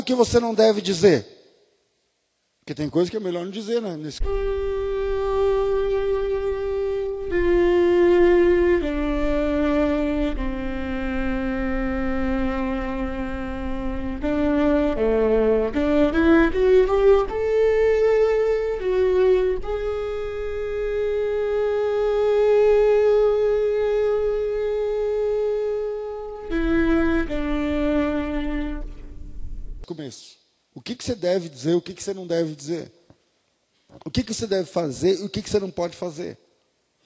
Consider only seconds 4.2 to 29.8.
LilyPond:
\new Staff \with { instrumentName = "viola" } { \time 4/4 \tempo 4 = 78 g'1 | f'2 d'2 | c'1~ | c'4 d'4 a4 d'8 e'8 |
fis'8 g'8 a'2 fis'4 | gis'1~ | gis'1~ | gis'4 e'4 d'2 | }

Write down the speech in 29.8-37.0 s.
começo. O que, que você deve dizer, o que, que você não deve dizer. O que, que você deve fazer e o que, que você não pode fazer.